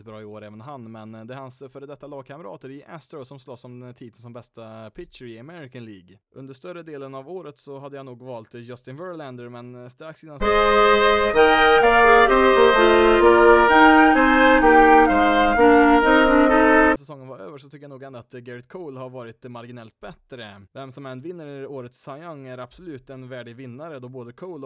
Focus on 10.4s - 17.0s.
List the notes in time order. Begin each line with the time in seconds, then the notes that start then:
10.40 G#3 G#4 C5 D#5
11.33 D#3 A#4 D#5 G5
11.80 A#3 D5 F5
12.04 G#4
12.26 C4 G4 C5 D#5
12.55 A#3
12.73 A3 F4
13.19 A#3 A#4 D5
13.68 D#4 G5
14.14 C4 C5 G#5
14.61 A#3 G4 G5
15.06 G#3 C5 F5
15.55 A#3 D4 A#4
16.01 C4 D#4 D#5
16.27 D4
16.48 D#4 A4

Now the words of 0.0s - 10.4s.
bra i år, även han, men det är hans före detta lagkamrater i Astro som slåss om titeln som bästa pitcher i American League. Under större delen av året så hade jag nog valt Justin Verlander, men strax innan